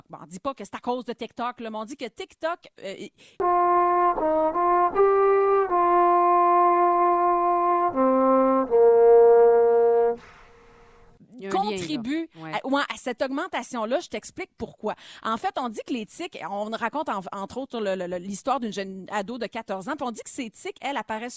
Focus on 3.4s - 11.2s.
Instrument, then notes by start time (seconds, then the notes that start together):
trombone
3.40 F4
4.19 D#4
4.53 F4
4.94 G4
5.69 F4
7.92 C4
8.67 A#3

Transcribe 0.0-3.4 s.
Bon, on dit pas que c'est à cause de TikTok, là, mais on dit que TikTok euh,